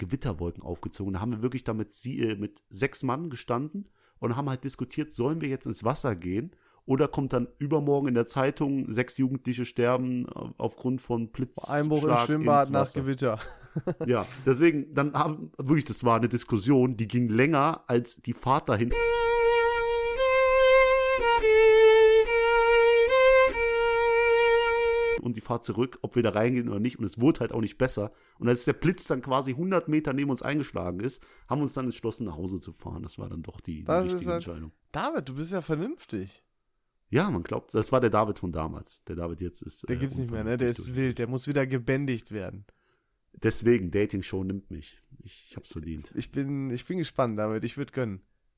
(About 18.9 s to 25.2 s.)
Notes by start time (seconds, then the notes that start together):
18.92 A#4
20.16 C5
21.19 A#4
21.41 A4
22.25 A#4
23.07 C5
23.52 A#4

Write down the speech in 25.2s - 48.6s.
und die Fahrt zurück, ob wir da reingehen oder nicht. Und es wurde halt auch nicht besser. Und als der Blitz dann quasi 100 Meter neben uns eingeschlagen ist, haben wir uns dann entschlossen, nach Hause zu fahren. Das war dann doch die, die richtige halt- Entscheidung. David, du bist ja vernünftig. Ja, man glaubt, das war der David von damals. Der David jetzt ist. Der äh, gibt's nicht mehr, ne? Der ist wild, der muss wieder gebändigt werden. Deswegen, Dating Show nimmt mich. Ich, ich hab's verdient. Ich bin, ich bin gespannt, David, ich würde gönnen.